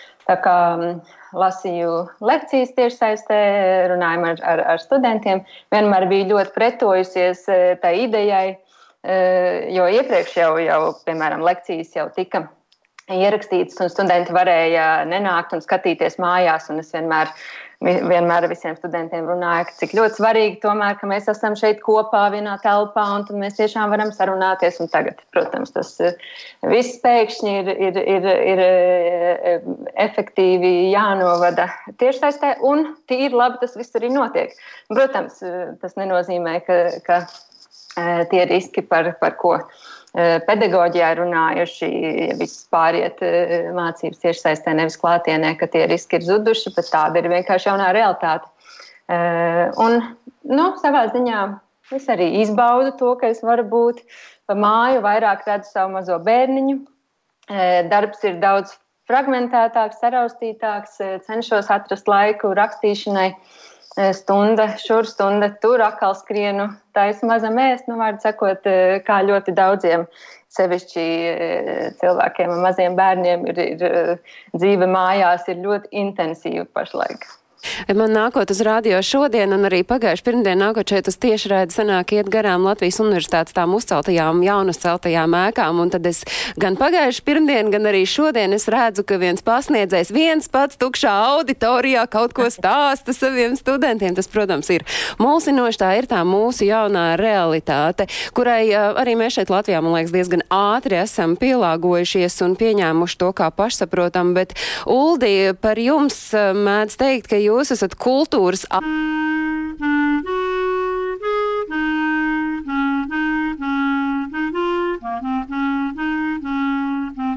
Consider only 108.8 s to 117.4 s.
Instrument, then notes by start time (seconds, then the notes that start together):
clarinet
108.80 D#4
109.79 D4
110.22 F#4
111.19 G#4
111.67 D#4
112.64 C#4
113.07 D#4
113.58 C#4
114.29 D#4
114.51 F4
115.00 A#3
115.20 C4
115.48 C#4
115.94 D#4
116.40 C#4
117.14 C4